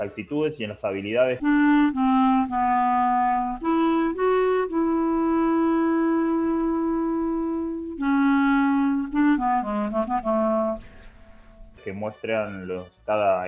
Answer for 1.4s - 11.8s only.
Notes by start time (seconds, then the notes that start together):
1.40 D4
1.92 C4
2.48 B3
3.61 E4
4.14 F#4
4.68 E4
7.98 C#4
9.12 D4
9.37 B3
9.62 G#3
9.91 A3
10.06 B3
10.22 A3